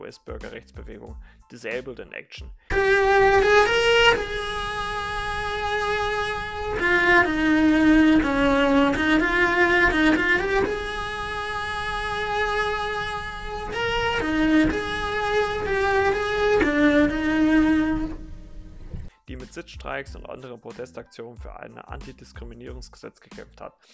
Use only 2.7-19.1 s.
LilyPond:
\new Staff \with { instrumentName = "cello" } { \time 4/4 \tempo 4 = 125 g'4. gis'8 ais'4 gis'4~ | gis'1~ | gis'8 f'4 dis'2 cis'8~ | cis'4 dis'8 f'4. dis'8 f'8 |
g'8 gis'2.~ gis'8~ | gis'2. ais'4 | dis'4 gis'2 g'4 | gis'4 d'4 dis'2 | }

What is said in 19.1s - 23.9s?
die mit Sitzstreiks und anderen Protestaktionen für ein Antidiskriminierungsgesetz gekämpft hat.